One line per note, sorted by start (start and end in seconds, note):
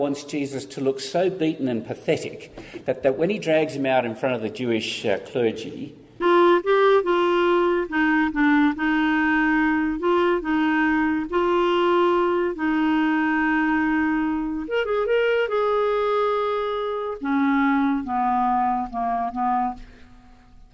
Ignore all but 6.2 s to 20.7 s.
6.20 6.61 F4
6.63 7.03 G4
7.03 7.87 F4
7.89 8.31 D#4
8.32 8.74 D4
8.75 9.99 D#4
9.99 10.41 F4
10.41 11.26 D#4
11.30 12.55 F4
12.55 14.66 D#4
14.67 14.85 A#4
14.85 15.06 G#4
15.06 15.48 A#4
15.48 17.17 G#4
17.20 18.03 C#4
18.03 18.88 B3
18.90 19.32 A#3
19.32 19.74 B3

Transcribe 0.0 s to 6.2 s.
wants Jesus to look so beaten and pathetic that, that when he drags him out in front of the Jewish uh, clergy,